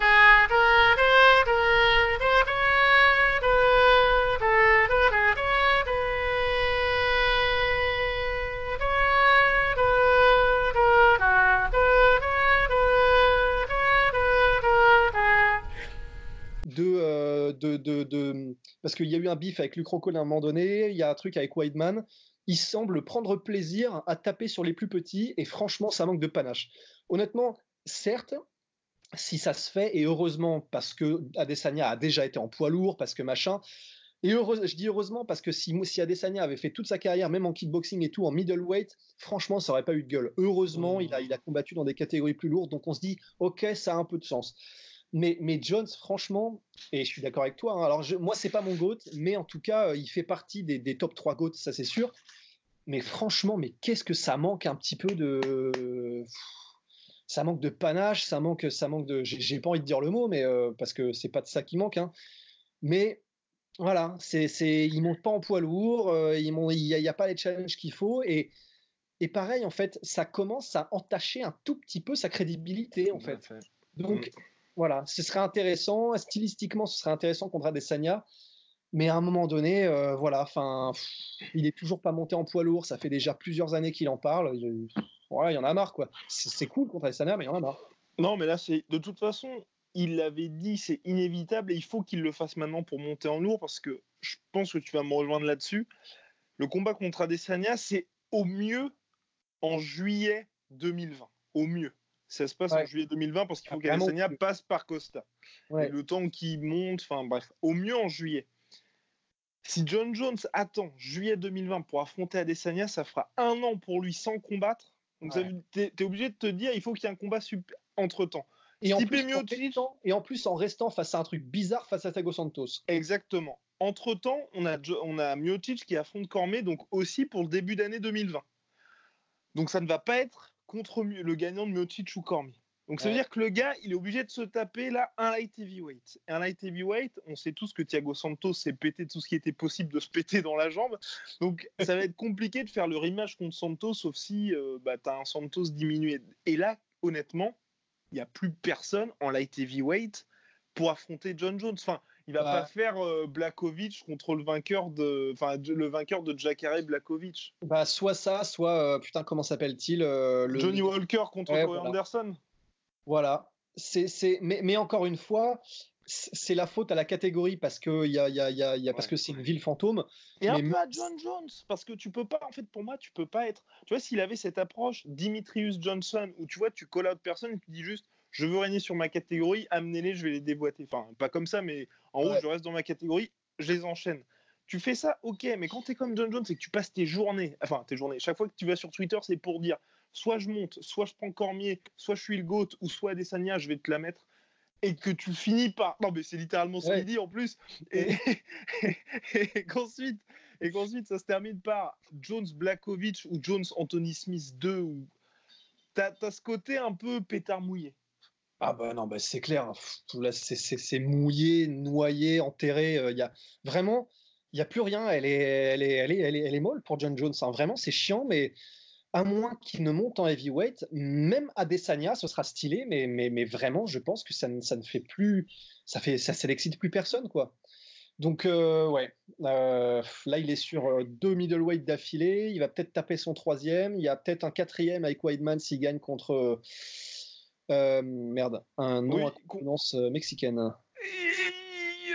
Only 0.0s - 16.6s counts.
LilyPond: \new Staff \with { instrumentName = "oboe" } { \time 4/4 \tempo 4 = 123 gis'4 ais'4 c''4 ais'4~ | ais'8 c''8 cis''2 b'4~ | b'4 a'4 b'8 gis'8 cis''4 | b'1~ |
b'2 cis''2 | b'2 ais'4 fis'4 | b'4 cis''4 b'2 | cis''4 b'4 ais'4 gis'4 | }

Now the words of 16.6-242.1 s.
de. Euh, de, Parce qu'il y a eu un bif avec Luc à un moment donné, il y a un truc avec Weidman. Il semble prendre plaisir à taper sur les plus petits, et franchement, ça manque de panache. Honnêtement, certes, si ça se fait, et heureusement, parce que Adesanya a déjà été en poids lourd, parce que machin, et je dis heureusement parce que si, si Adesanya avait fait toute sa carrière, même en kickboxing et tout, en middleweight, franchement, ça aurait pas eu de gueule. Heureusement, il, a, il a combattu dans des catégories plus lourdes, donc on se dit, ok, ça a un peu de sens. Mais, mais Jones, franchement, et je suis d'accord avec toi, hein, alors je, moi, c'est pas mon GOAT, mais en tout cas, euh, il fait partie des, des top 3 GOAT, ça c'est sûr. Mais franchement, mais qu'est-ce que ça manque un petit peu de. Ça manque de panache, ça manque, ça manque de. J'ai pas envie de dire le mot, mais euh, parce que c'est pas de ça qui manque. Hein. Mais voilà, c'est, c'est, ils montent pas en poids lourd, euh, il n'y a, pas les challenges qu'il faut. Et, et pareil, en fait, ça commence à entacher un tout petit peu sa crédibilité, en fait. Donc, mm. voilà, ce serait intéressant. Stylistiquement, ce serait intéressant contre Adesanya. Mais à un moment donné, euh, voilà, enfin, il est toujours pas monté en poids lourd. Ça fait déjà plusieurs années qu'il en parle. Il, voilà, il y en a marre, quoi. C'est, cool contre Adesanya, mais il y en a marre. Non, mais là, c'est de toute façon, il l'avait dit, c'est inévitable et il faut qu'il le fasse maintenant pour monter en lourd parce que je pense que tu vas me rejoindre là-dessus. Le combat contre Adesanya, c'est au mieux en juillet 2020. Au mieux. Ça se passe en juillet 2020 parce qu'il faut Ah, qu'Adesanya passe par Costa. Ouais. Et le temps qui monte, enfin bref, au mieux en juillet. Si John Jones attend juillet 2020 pour affronter Adesanya, ça fera un an pour lui sans combattre. Donc Ouais. t'es es obligé de te dire, il faut qu'il y ait un combat entre temps. Et en, plus, en restant, et en plus en restant face à un truc bizarre face à Tago Santos. Exactement. Entre temps, on a, on a Miocic qui affronte Cormier, donc aussi pour le début d'année 2020. Donc ça ne va pas être contre le gagnant de Miocic ou Cormier. Donc ça veut dire que le gars, il est obligé de se taper là un light heavyweight. Et un light heavyweight, on sait tous que Thiago Santos s'est pété tout ce qui était possible de se péter dans la jambe. Donc ça va être compliqué de faire le rematch contre Santos, sauf si euh, bah, tu as un Santos diminué. Et là, honnêtement, il n'y a plus personne en light heavyweight pour affronter John Jones. Enfin, il va Ouais. pas faire euh, Blakovic contre le vainqueur de, enfin, le vainqueur de Jacare Blakovic. Bah, soit ça, soit, euh, putain, comment s'appelle-t-il euh, le... Johnny Walker contre Ouais, Corey voilà. Anderson. Voilà. C'est, c'est... Mais, mais encore une fois, c'est c'est la faute à la catégorie parce que, y a, y a, y a, y a- parce Ouais. que c'est une ville fantôme. Et un Mais peu à John Jones, parce que tu peux pas, en fait, pour moi, tu peux pas être. Tu vois, s'il avait cette approche Dimitrius Johnson, où tu vois, tu call out personne et tu dis juste, je veux régner sur ma catégorie, amenez-les, je vais les déboîter. Enfin, pas comme ça, mais en Ouais. haut, je reste dans ma catégorie, je les enchaîne. Tu fais ça, ok, mais quand tu es comme John Jones et que tu passes tes journées, enfin tes journées, chaque fois que tu vas sur Twitter, c'est pour dire soit je monte, soit je prends Cormier, soit je suis le GOAT, ou soit Adesanya, je vais te la mettre, et que tu finis par. Non, mais c'est littéralement ce Ouais. qu'il dit en plus, et, et qu'ensuite, et qu'ensuite ça se termine par Jones Blakovic ou Jones Anthony Smith 2, ou. T'as as ce côté un peu pétard mouillé. Ah bah non, bah c'est clair. Tout là, c'est, mouillé, noyé, enterré. Il y a vraiment, il y a plus rien. Elle est, elle est, elle est, elle est, elle est molle pour John Jones. hein. Vraiment, c'est chiant, mais à moins qu'il ne monte en heavyweight, même à Desania, ce sera stylé, mais, mais, mais vraiment, je pense que ça ne, ça ne fait plus, ça fait, ça, n'excite plus personne, quoi. Donc euh, ouais, Euh, là il est sur euh, deux middleweight d'affilée. Il va peut-être taper son troisième. Il y a peut-être un quatrième avec Weidman s'il gagne contre euh, euh, merde un nom Oui, à consonance euh, mexicaine. Non,